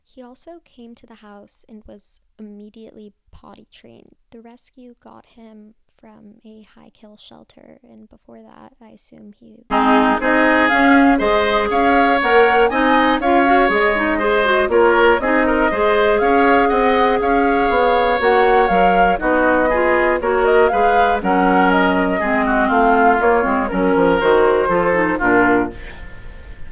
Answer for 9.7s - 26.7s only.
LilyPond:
<<
  \new Staff \with { instrumentName = "flute" } { \time 4/4 \tempo 4 = 120 gis'4 dis''4 f''4 dis''4 | f''4 fis''4 gis''4 f''4 | dis''2 cis''4 dis''4~ | dis''4 f''4 fis''4 f''4~ |
f''4 fis''4 f''4 dis''4~ | dis''4 cis''8 dis''8 f''4 fis''4 | dis''2 f''4 cis''4 | ais'4 c''2 ais'4 | }
  \new Staff \with { instrumentName = "oboe" } { \time 4/4 dis'4 gis'2 c''4 | cis''2 dis''4 cis''4~ | cis''4 c''4 ais'4 gis'8 ais'8 | c''4 cis''4 dis''4 cis''4~ |
cis''2. fis'4 | gis'4 ais'4 b'4 ais'4~ | ais'4 gis'8 fis'8 f'2 | ais'2 a'4 f'4 | }
  \new Staff \with { instrumentName = "clarinet" } { \time 4/4 c'4 dis'4 cis'4 gis'4~ | gis'4 ais'4 dis'4 f'8 fis'8 | gis'8 dis'8 gis'8 fis'8 f'4 dis'4 | gis'1~ |
gis'4 fis'4 ais'4 dis'4 | f'4 fis'4 gis'4 cis'4~ | cis'4 c'2 ais8 c'8 | cis'4 fis'4 f'8 dis'8 d'4 | }
  \new Staff \with { instrumentName = "bassoon" } { \time 4/4 gis4 c'4 cis'4 gis4 | cis'4 ais4 c'4 cis'4 | gis2 ais4 c'4 | gis4 cis'4 c'4 cis'4 |
b4 ais4 fis4 b4~ | b4 ais4 gis4 fis4~ | fis4 gis4 a4 ais8 gis8 | fis8 f8 dis4 f4 ais,4 | }
>>